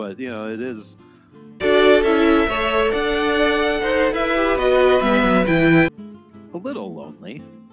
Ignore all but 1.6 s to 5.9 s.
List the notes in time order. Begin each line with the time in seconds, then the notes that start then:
1.60 D4 F#4 A4 D5
2.02 C#4 E4 E5
2.47 A3 A4 C#5
2.91 D4 D5 F#5
3.81 D#4 C5
4.12 E4 B4 E5
4.36 G4
4.55 B3 F#4 D#5
5.01 G3 B3 E5
5.23 F#3
5.45 E3 E4 G5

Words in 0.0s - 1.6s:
But you know, it is